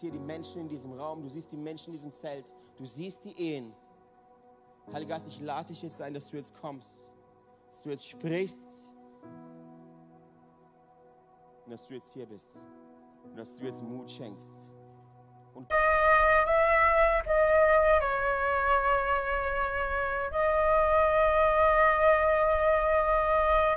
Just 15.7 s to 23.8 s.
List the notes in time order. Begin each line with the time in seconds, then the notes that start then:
15.70 D#5
16.45 E5
17.26 D#5
18.00 C#5
20.30 D#5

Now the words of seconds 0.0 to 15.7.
hier die Menschen in diesem Raum, du siehst die Menschen in diesem Zelt, du siehst die Ehen. Heiliger Geist, ich lade dich jetzt ein, dass du jetzt kommst, dass du jetzt sprichst und dass du jetzt hier bist und dass du jetzt Mut schenkst und